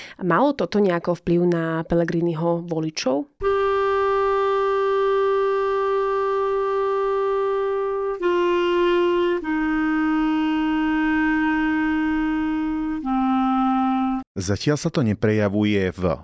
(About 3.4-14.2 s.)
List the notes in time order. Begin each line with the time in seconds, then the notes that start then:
3.41 G4
8.20 F4
9.41 D#4
13.02 C4